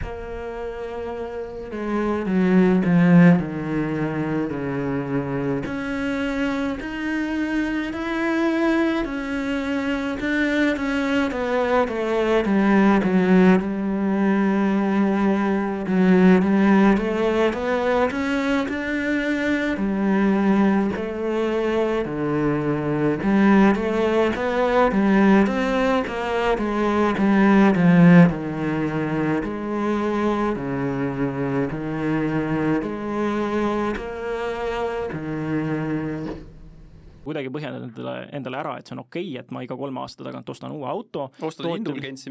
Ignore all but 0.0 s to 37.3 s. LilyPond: \new Staff \with { instrumentName = "cello" } { \time 4/4 \tempo 4 = 53 ais4. gis8 fis8 f8 dis4 | cis4 cis'4 dis'4 e'4 | cis'4 d'8 cis'8 b8 a8 g8 fis8 | g2 fis8 g8 a8 b8 |
cis'8 d'4 g4 a4 d8~ | d8 g8 a8 b8 g8 c'8 ais8 gis8 | g8 f8 dis4 gis4 cis4 | dis4 gis4 ais4 dis4 | }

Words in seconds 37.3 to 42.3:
kuidagi põhjendad endale, endale ära, et see on okei okay,, et ma iga kolme aasta tagant ostan uue auto. ostad indulgentsi